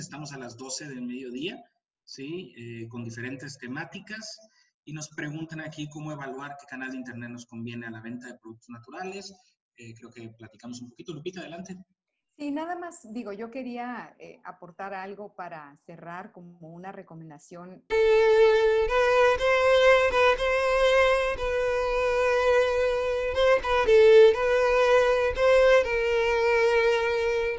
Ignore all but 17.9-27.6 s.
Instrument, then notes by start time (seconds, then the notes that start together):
violin
17.90 A4
18.88 B4
19.38 C5
20.10 B4
20.37 C5
21.37 B4
23.34 C5
23.63 B4
23.86 A4
24.34 B4
25.36 C5
25.83 A#4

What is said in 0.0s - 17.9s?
estamos a las 12 del mediodía, ¿sí? Eh, con diferentes temáticas. Y nos preguntan aquí cómo evaluar qué canal de Internet nos conviene a la venta de productos naturales. Eh, creo que platicamos un poquito. Lupita, adelante. Sí, nada más digo, yo quería eh, aportar algo para cerrar como una recomendación.